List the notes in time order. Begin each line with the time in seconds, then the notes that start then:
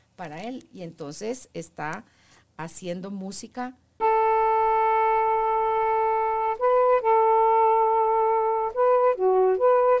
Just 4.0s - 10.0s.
4.00 A4
6.59 B4
7.01 A4
8.74 B4
9.15 F#4
9.57 B4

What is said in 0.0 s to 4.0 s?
para él. Y entonces está haciendo música